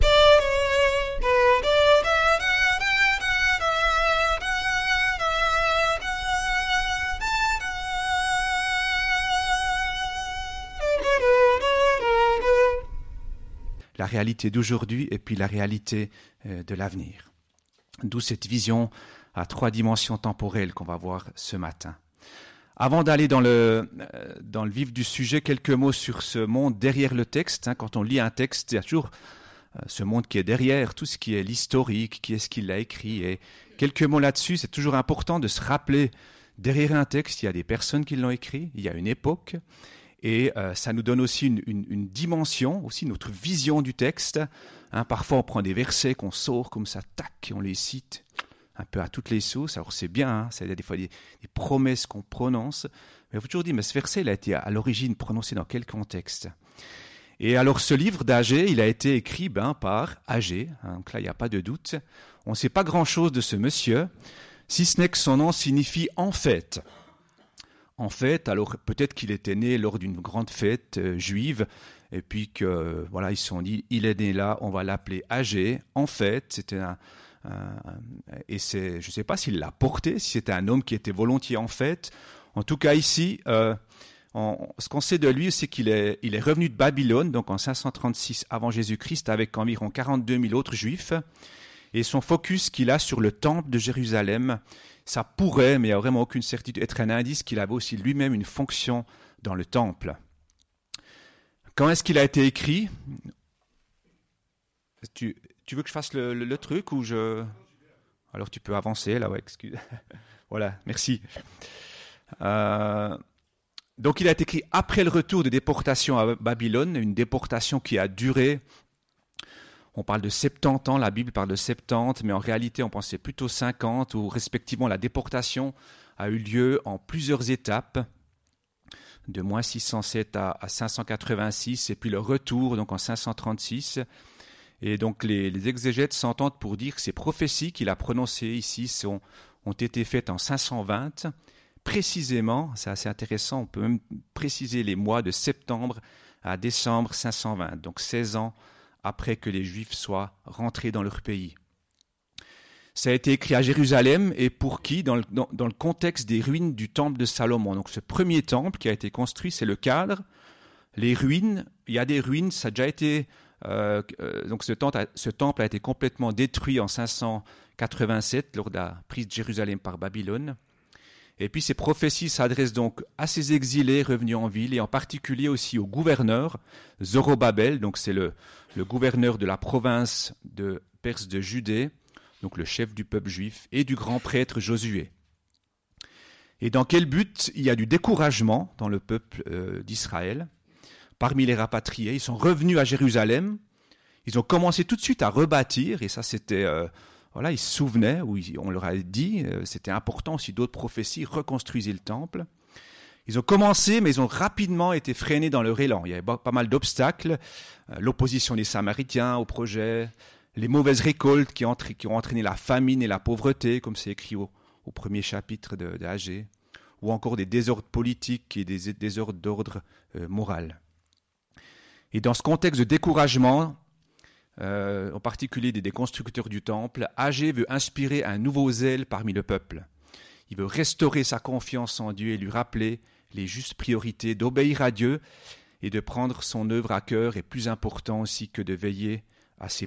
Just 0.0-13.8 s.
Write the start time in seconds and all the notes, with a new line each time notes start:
0.02 D5
0.39 C#5
1.22 B4
1.63 D5
2.04 E5
2.39 F#5
2.79 G5
3.20 F#5
3.59 E5
4.40 F#5
5.18 E5
6.01 F#5
7.20 A5
7.60 F#5
10.79 D5
11.03 C#5
11.19 B4
11.60 C#5
12.00 A#4
12.41 B4